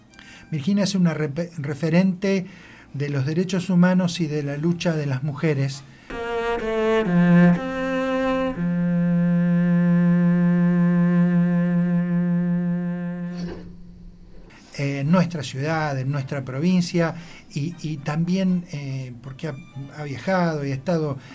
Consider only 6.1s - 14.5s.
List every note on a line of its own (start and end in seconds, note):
6.10 6.59 A#3
6.60 7.05 A3
7.05 7.54 F3
7.56 8.54 C4
8.55 13.47 F3